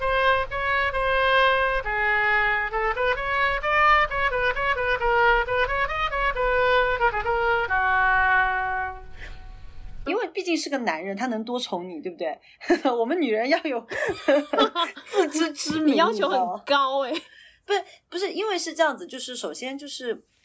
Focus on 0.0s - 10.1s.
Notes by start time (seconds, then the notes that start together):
0.00 C5
0.50 C#5
0.92 C5
1.84 G#4
2.71 A4
2.95 B4
3.15 C#5
3.62 D5
4.09 C#5
4.31 B4
4.55 C#5
4.76 B4
5.00 A#4
5.47 B4
5.67 C#5
5.87 D#5
6.10 C#5
6.35 B4
6.99 A#4
7.12 G#4
7.24 A#4
7.68 F#4